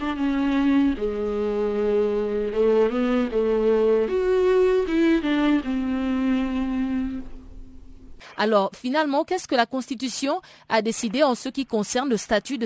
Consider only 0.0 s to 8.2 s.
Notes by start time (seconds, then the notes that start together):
0.00 D4
0.16 C#4
0.97 G#3
2.53 A3
2.90 B3
3.31 A3
4.08 F#4
4.87 E4
5.22 D4
5.64 C4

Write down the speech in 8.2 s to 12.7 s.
Alors finalement, qu'est-ce que la Constitution a décidé en ce qui concerne le statut de